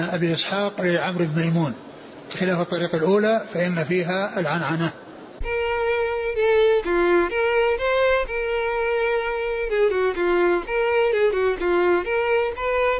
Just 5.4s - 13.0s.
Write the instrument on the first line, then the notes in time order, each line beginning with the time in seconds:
violin
5.43 A#4
6.35 A4
6.84 F4
7.29 A#4
7.78 C5
8.26 A#4
9.69 G#4
9.90 F#4
10.15 F4
10.66 A#4
11.12 G#4
11.33 F#4
11.59 F4
12.04 A#4
12.56 B4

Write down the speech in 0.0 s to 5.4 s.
أبي إسحاق لعمرو بن ميمون. خلاف الطريقة الأولى فإن فيها العنعنة